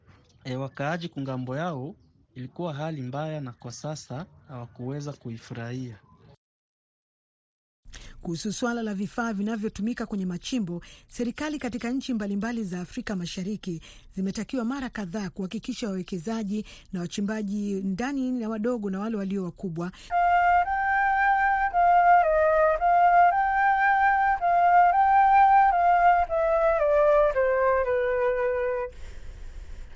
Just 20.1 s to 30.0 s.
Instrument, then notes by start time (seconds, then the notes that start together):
flute
20.10 F5
20.64 G5
21.72 F5
22.23 D#5
22.79 F5
23.31 G5
24.40 F5
24.92 G5
25.71 F5
26.28 E5
26.79 D5
27.34 C5
27.84 B4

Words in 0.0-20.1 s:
e, wakaaji kungambo yao ilikuwa hali mbaya, na kwa sasa hawakuweza kuifurahia. Kuhusu swala la vifaa vinavyotumika kwenye machimbo, serikali katika nchi mbalimbali za Afrika Mashariki zimetakiwa mara kadhaa kuhakikisha wawekezaji na wachimbaji ndani na wadogo na wale walio wakubwa